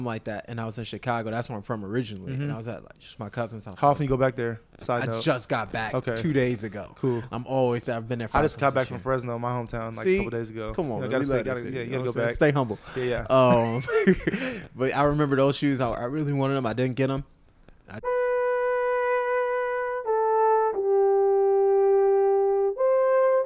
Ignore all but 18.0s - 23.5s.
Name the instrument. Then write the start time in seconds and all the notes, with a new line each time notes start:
horn
18.03 B4
20.05 A4
20.73 G4
22.76 C5